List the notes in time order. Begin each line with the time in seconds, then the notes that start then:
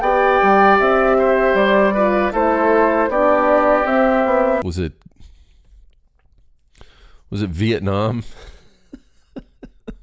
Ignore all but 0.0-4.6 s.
0.00 B3 G4 D5 G5
0.42 G3
0.79 C4 E5
1.18 C5
1.54 G3 D5
1.94 F4 B4
2.32 A3 E4 A4 C5
3.08 B3 D4 G4 D5
3.84 C4 E5
4.25 B3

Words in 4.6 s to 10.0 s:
Was it Was it Vietnam?